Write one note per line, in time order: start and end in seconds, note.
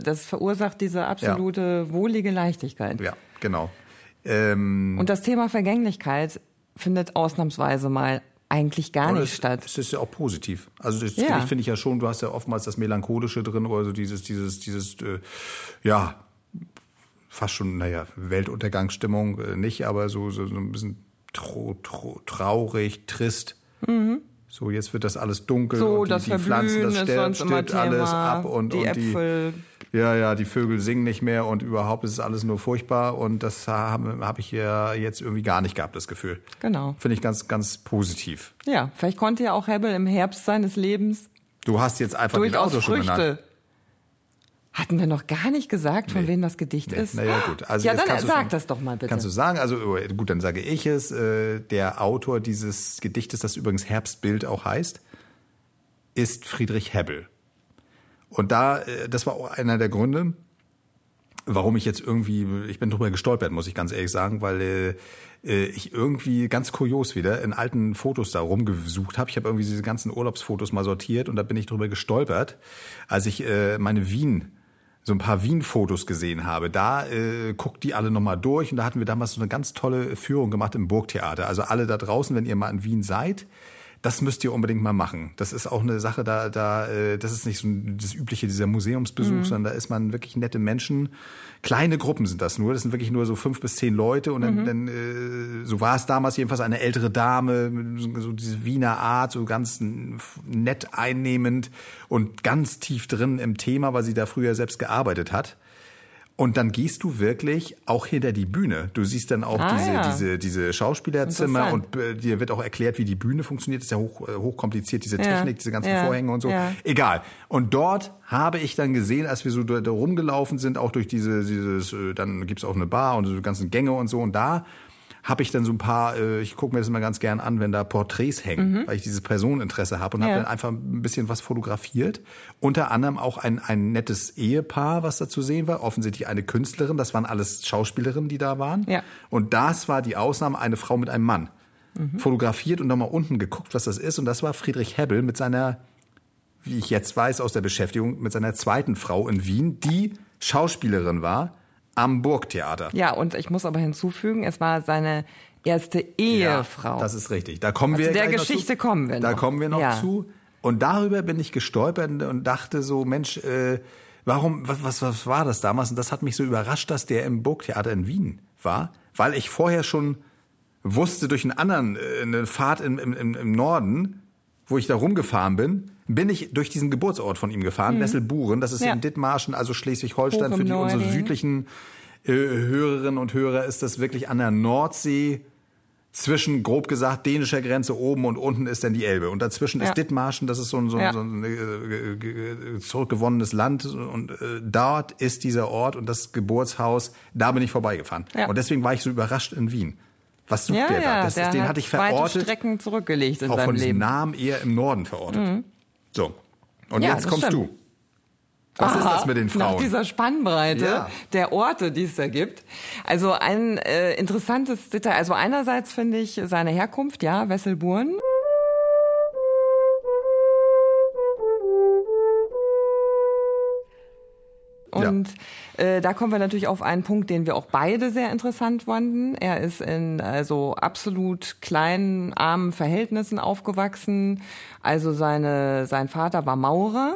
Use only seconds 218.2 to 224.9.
218.20 218.42 C5
218.42 219.32 D5
219.33 220.01 C5
220.03 220.22 B4
220.22 221.12 C5
221.14 221.37 B4
221.38 221.59 A4
221.59 222.04 G4
222.05 222.50 A4
222.51 223.86 B4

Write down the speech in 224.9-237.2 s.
Und äh, da kommen wir natürlich auf einen Punkt, den wir auch beide sehr interessant fanden. Er ist in also absolut kleinen, armen Verhältnissen aufgewachsen. Also seine, sein Vater war Maurer.